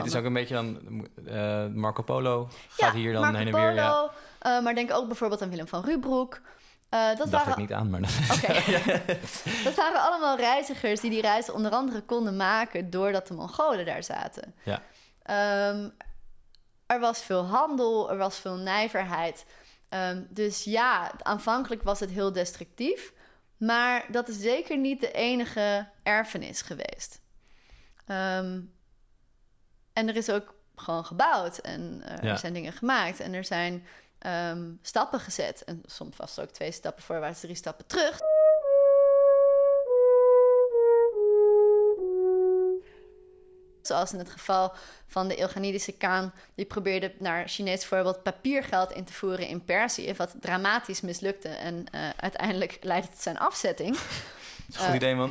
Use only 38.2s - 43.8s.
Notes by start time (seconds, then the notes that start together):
38.20 D#5
38.61 C#5
39.86 B4
40.70 A#4
41.12 G#4
41.97 F#4